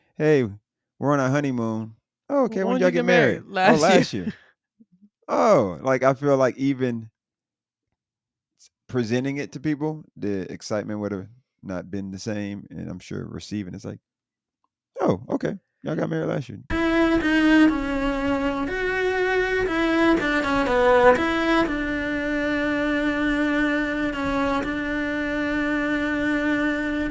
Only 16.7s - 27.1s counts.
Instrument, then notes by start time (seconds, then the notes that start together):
cello
16.70 E4
17.21 D#4
17.69 C#4
18.67 F#4
19.66 E4
20.20 D4
20.43 C#4
20.66 B3
21.16 E4
21.66 D4
24.13 C#4
24.63 D4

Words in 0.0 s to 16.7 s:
hey, we're on our honeymoon. Oh, okay, when When'd y'all get get married? married? Oh, last oh, year. last year. oh, like I feel like even presenting it to people, the excitement would have not been the same, and I'm sure receiving it's like, oh, okay, y'all got married last year.